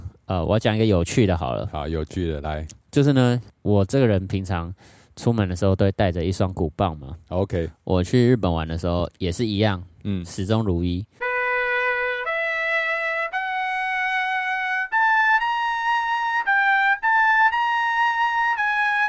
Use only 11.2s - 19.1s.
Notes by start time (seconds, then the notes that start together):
11.20 B4
12.25 E5
13.32 F#5
14.91 A5
15.40 A#5
16.45 G5
17.02 A5
17.51 A#5
18.56 G#5